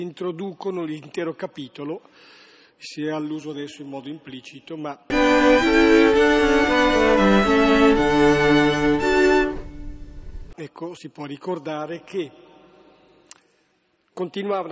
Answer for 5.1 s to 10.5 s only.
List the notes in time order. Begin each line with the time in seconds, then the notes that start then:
5.10 B3 D4 B4 G5
5.60 C#4 E4 A4
6.13 D4 F#5
6.40 C#4
6.67 B3 B4
6.93 A3
7.16 G3 E5
7.44 A3 C#4 A4
7.96 D3 D4 F#5
8.99 D4 F#4 A5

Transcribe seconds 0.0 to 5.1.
introducono l'intero capitolo, si è all'uso adesso in modo implicito, ma